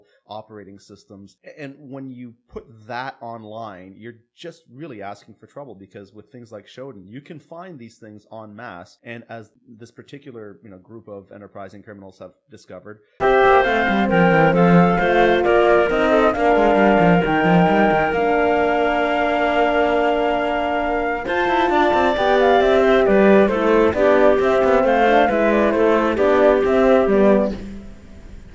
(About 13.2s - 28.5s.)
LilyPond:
<<
  \new Staff \with { instrumentName = "flute" } { \time 4/4 \tempo 4 = 134 e''4 f''4 g''4 f''4~ | f''4 d''4 dis''4 f''4~ | f''4 g''2 f''4~ | f''1~ |
f''2 a''2 | g''8 f''8 e''4 d''4 c''4 | d''4 e''4 f''4 e''8 d''8 | c''4 d''4 e''4 d''4 | }
  \new Staff \with { instrumentName = "clarinet" } { \time 4/4 c''2 ais'4 a'4 | c''4 ais'4. a'8 ais'4~ | ais'1~ | ais'1~ |
ais'2 c''4 d''4~ | d''4. c''8 b'4 a'4 | g'2 c''4 b'4 | a'4 g'2. | }
  \new Staff \with { instrumentName = "horn" } { \time 4/4 g'4 c'2. | f'2 dis'4 d'4~ | d'4 dis'2 d'4~ | d'1~ |
d'2 f'2 | g'2. e'4 | d'4 c'4. d'8 e'4~ | e'4 d'4 c'4 b4 | }
  \new Staff \with { instrumentName = "cello" } { \time 4/4 c'8 ais8 a8 g8 f8 e8 f4 | a4 ais4 c'4 ais8 gis8 | g8 f8 dis8 f8 g8 dis8 ais4~ | ais1~ |
ais2 f'8 e'8 d'8 c'8 | b4 c'4 g4 a4 | b4 c'8 b8 a4 gis4 | a4 b4 c'4 g4 | }
>>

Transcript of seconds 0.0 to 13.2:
operating systems. And when you put that online, you're just really asking for trouble because with things like Shodan, you can find these things en masse. And as this particular you know group of enterprising criminals have discovered,